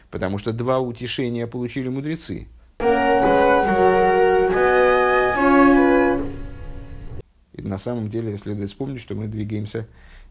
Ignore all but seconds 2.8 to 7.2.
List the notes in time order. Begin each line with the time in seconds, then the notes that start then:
2.80 A#3 C#4 A#4 F#5
3.23 G#3 B4
3.66 F#3 F#4 A#4
4.49 B3 D#5 G#5
5.34 C#4 F4 C#5
5.74 B4